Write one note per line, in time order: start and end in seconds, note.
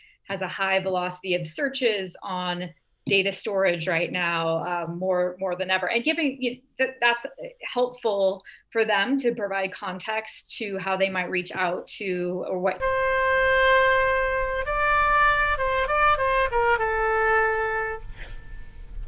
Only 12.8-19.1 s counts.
12.80 14.65 C5
14.65 15.58 D5
15.58 15.87 C5
15.87 16.17 D5
16.17 16.48 C5
16.51 16.78 A#4
16.78 18.02 A4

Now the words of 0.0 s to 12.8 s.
has a high velocity of searches on data storage right now um, more more than ever. And giving you know, that's helpful for them to provide context to how they might reach out to or what